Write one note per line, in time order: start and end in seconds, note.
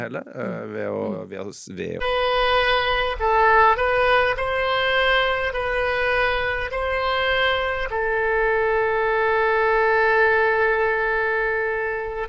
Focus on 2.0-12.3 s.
2.00 3.16 B4
3.19 3.76 A4
3.76 4.35 B4
4.36 5.53 C5
5.53 6.71 B4
6.71 7.88 C5
7.90 12.28 A4